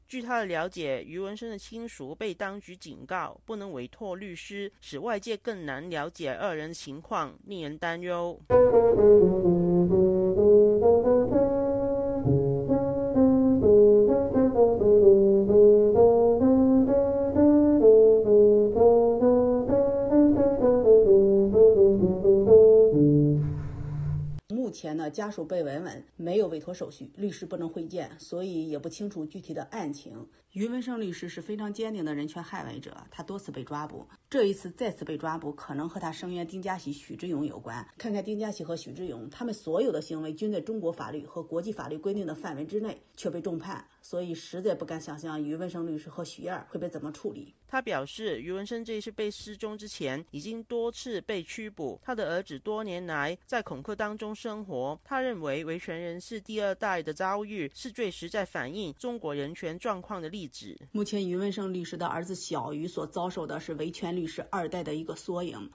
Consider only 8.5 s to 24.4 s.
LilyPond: \new Staff \with { instrumentName = "tuba" } { \time 4/4 \tempo 4 = 129 b8 ais8 gis8 fis8 f4 fis4 | gis4 ais8 b8 cis'2 | cis4 cis'4 c'4 gis4 | cis'8 c'8 ais8 gis8 g4 gis4 |
ais4 c'4 cis'4 d'4 | a4 gis4 ais4 b4 | cis'4 d'8 cis'8 b8 a8 g4 | a8 g8 fis8 g8 a4 d4 | }